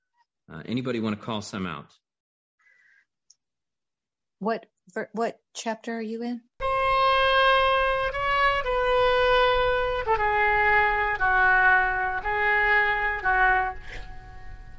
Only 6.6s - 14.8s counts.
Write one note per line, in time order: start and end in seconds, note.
6.60 8.12 C5
8.12 8.63 C#5
8.64 10.05 B4
10.06 10.17 A4
10.17 11.19 G#4
11.19 12.21 F#4
12.23 13.23 G#4
13.23 13.74 F#4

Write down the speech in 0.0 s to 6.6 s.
Uh, anybody want to call some out? What what chapter are you in?